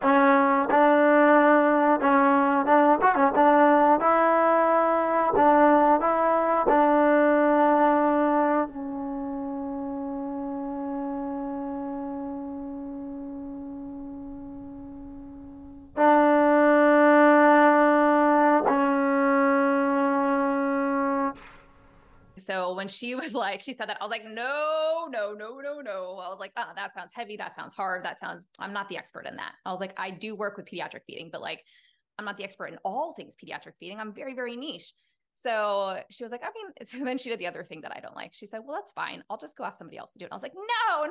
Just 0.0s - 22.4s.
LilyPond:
\new Staff \with { instrumentName = "trombone" } { \time 4/4 \tempo 4 = 90 cis'4 d'2 cis'4 | d'8 fis'16 cis'16 d'4 e'2 | d'4 e'4 d'2~ | d'4 cis'2.~ |
cis'1~ | cis'1 | d'1 | cis'1 | }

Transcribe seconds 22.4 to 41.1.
So when she was like, she said that, I was like, no, no, no, no, no. I was like, oh, that sounds heavy. That sounds hard. That sounds, I'm not the expert in that. I was like, I do work with pediatric feeding, but like, I'm not the expert in all things pediatric feeding. I'm very, very niche. So she was like, I mean, so then she did the other thing that I don't like. She said, Well, that's fine. I'll just go ask somebody else to do it. I was like, No, no,